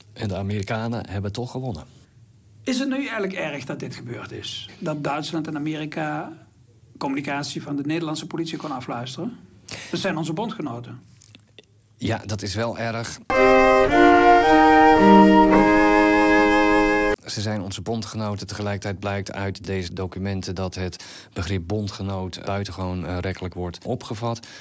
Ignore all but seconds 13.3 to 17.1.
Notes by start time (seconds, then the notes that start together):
13.30 C4 G4 C5 D#5
13.87 D4 F4 A#4 F5
14.41 D#4 G5
14.98 G3 A#5
15.51 G#3 C5 G#5